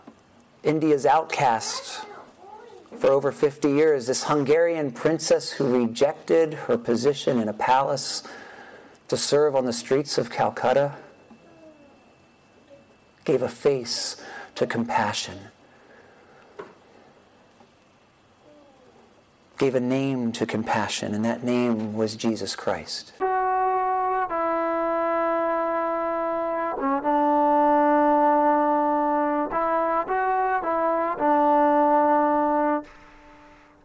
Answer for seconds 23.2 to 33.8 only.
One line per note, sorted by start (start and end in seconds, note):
23.20 24.29 F#4
24.29 26.77 E4
26.80 27.02 C#4
27.02 29.50 D4
29.52 30.07 E4
30.07 30.62 F#4
30.62 31.17 E4
31.18 32.83 D4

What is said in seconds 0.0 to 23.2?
India's outcasts for over 50 years, this Hungarian princess who rejected her position in a palace to serve on the streets of Calcutta gave a face to compassion, gave a name to compassion, and that name was Jesus Christ.